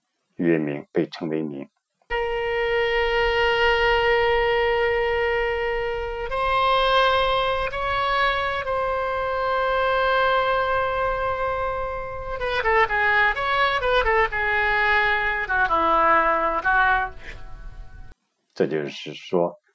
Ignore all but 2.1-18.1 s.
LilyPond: \new Staff \with { instrumentName = "oboe" } { \time 4/4 \tempo 4 = 128 ais'1~ | ais'1~ | ais'4 c''2. | cis''2 c''2~ |
c''1~ | c''2 b'8 a'8 gis'4 | cis''4 b'8 a'8 gis'2~ | gis'8 fis'8 e'2 fis'4 | }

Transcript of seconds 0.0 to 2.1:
月明被称为明。